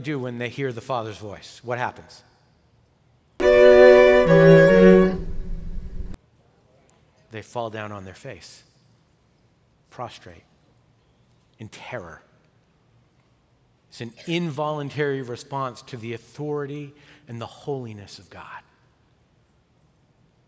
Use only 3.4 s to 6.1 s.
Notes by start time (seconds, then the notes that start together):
3.40 B3 F#4 B4 D5
4.25 E3 G4 C#5
4.65 F#3 A#4
4.72 F#4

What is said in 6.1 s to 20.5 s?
They fall down on their face prostrate in terror. It's an involuntary response to the authority and the holiness of God.